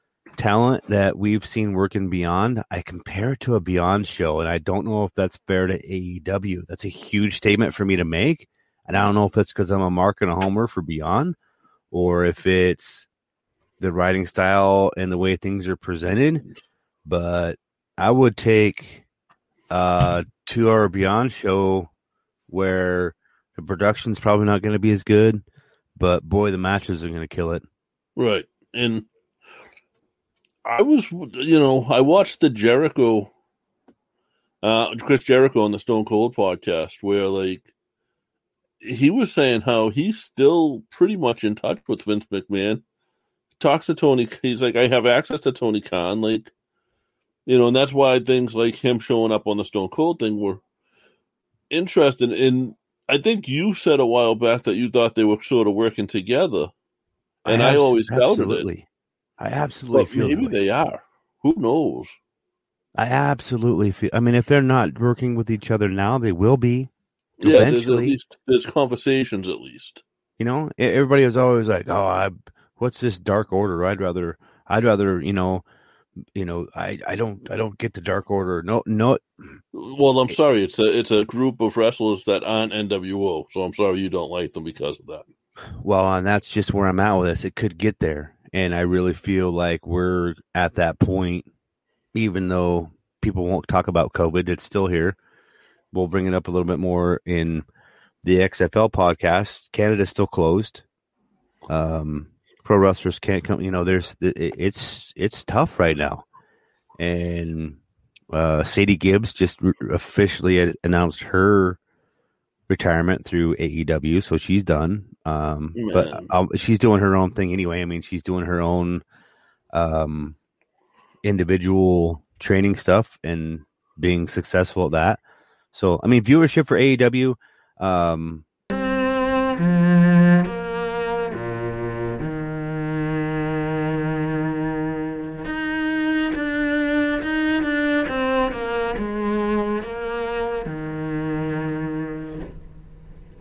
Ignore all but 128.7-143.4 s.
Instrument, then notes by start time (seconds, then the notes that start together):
cello
128.70 C4
129.58 F3
130.45 A#3
131.33 A#2
132.19 D#3
135.45 D#4
136.34 D4
137.22 D#4
137.63 D4
138.08 C4
138.51 A#3
138.97 G#3
139.82 A#3
140.65 D#3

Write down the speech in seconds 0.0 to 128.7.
talent that we've seen working beyond, I compare it to a Beyond show, and I don't know if that's fair to AEW. That's a huge statement for me to make. And I don't know if it's because I'm a mark and a homer for Beyond, or if it's the writing style and the way things are presented. But I would take a two hour Beyond show where the production's probably not going to be as good, but boy, the matches are going to kill it. Right. And I was, you know, I watched the Jericho, uh, Chris Jericho on the Stone Cold podcast, where like he was saying how he's still pretty much in touch with Vince McMahon. Talks to Tony. He's like, I have access to Tony Khan, like, you know, and that's why things like him showing up on the Stone Cold thing were interesting. And I think you said a while back that you thought they were sort of working together, and I, abs- always doubted it. I absolutely But feel maybe they are. Who knows? I absolutely feel. I mean, if they're not working with each other now, they will be. Yeah, there's at eventually. least there's conversations at least. You know, everybody was always like, "Oh, I, what's this Dark Order? I'd rather, I'd rather, you know, you know, I, I don't, I don't get the Dark Order. No, no, Well, I'm sorry, it's a it's a group of wrestlers that aren't NWO, so I'm sorry you don't like them because of that. Well, and that's just where I'm at with this. It could get there. And I really feel like we're at that point, even though people won't talk about COVID, it's still here. We'll bring it up a little bit more in the XFL podcast. Canada's still closed. Um, pro wrestlers can't come, you know, there's, it- it's, it's tough right now. And, uh, Sadie Gibbs just officially announced her retirement through AEW, so she's done. Um, but um, she's doing her own thing anyway. I mean, she's doing her own um, individual training stuff and being successful at that. So, I mean, viewership for AEW um,